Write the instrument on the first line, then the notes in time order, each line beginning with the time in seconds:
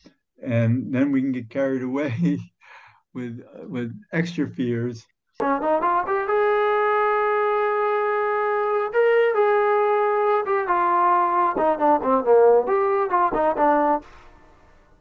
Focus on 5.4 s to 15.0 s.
trombone
5.40 C#4
5.61 D#4
5.81 F4
6.07 G4
6.27 G#4
8.93 A#4
9.34 G#4
10.46 G4
10.67 F4
11.57 D#4
11.78 D4
12.03 C4
12.24 A#3
12.67 G4
13.10 F4
13.34 D#4
13.57 D4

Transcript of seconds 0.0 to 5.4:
and then we can get carried away with with extra fears